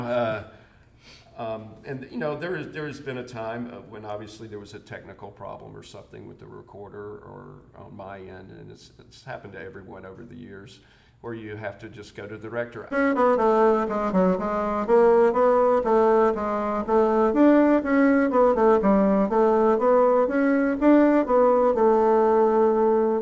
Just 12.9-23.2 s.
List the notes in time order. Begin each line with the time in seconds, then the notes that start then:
12.91 C#4
13.15 B3
13.37 A3
13.88 G#3
14.12 F#3
14.38 G#3
14.86 A#3
15.32 B3
15.84 A3
16.34 G#3
16.86 A3
17.33 D4
17.83 C#4
18.30 B3
18.54 A3
18.82 G3
19.29 A3
19.78 B3
20.27 C#4
20.80 D4
21.26 B3
21.74 A3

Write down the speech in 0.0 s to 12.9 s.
Uh, um, and you know there is there has been a time when obviously there was a technical problem or something with the recorder or on my end, and it's, it's happened to everyone over the years, where you have to just go to the director.